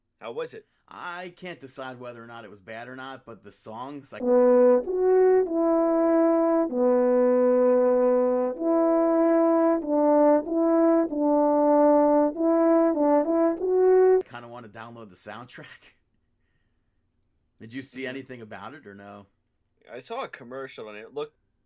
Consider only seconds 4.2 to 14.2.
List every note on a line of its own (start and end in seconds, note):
4.20 4.82 B3
4.86 5.45 F#4
5.45 6.69 E4
6.69 8.56 B3
8.56 9.81 E4
9.82 10.44 D4
10.46 11.08 E4
11.10 12.35 D4
12.35 12.94 E4
12.94 13.24 D4
13.24 13.55 E4
13.60 14.21 F#4